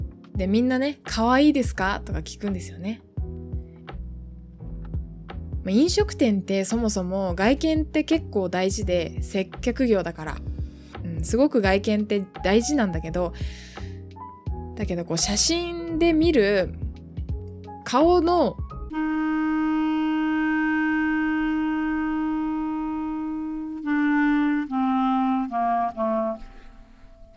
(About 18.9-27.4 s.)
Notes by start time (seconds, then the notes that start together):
18.90 D#4
23.83 D4
24.67 C4
25.49 A#3
25.95 A3